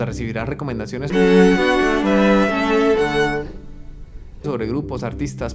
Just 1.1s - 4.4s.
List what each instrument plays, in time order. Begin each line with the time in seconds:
1.10 cello F#3, viola C#4, violin A4 F#5
1.56 cello B3, viola D4, violin F#4
1.80 cello A3
2.02 cello G3, violin B4 E5
2.47 cello A3, viola C#4, violin A4
2.95 cello D3, viola A3, violin F#5